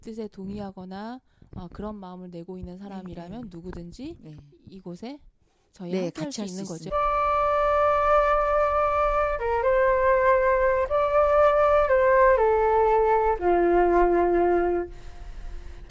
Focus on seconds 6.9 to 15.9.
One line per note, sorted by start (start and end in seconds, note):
6.90 9.39 D5
9.39 9.62 A#4
9.62 10.87 C5
10.89 11.88 D5
11.88 12.37 C5
12.37 13.37 A4
13.39 14.89 F4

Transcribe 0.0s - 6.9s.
뜻에 동의하거나 어, 그런 마음을 내고 있는 사람이라면 네. 누구든지 네. 이곳에 저희 네, 함께 할 같이 수할수 있는 거죠.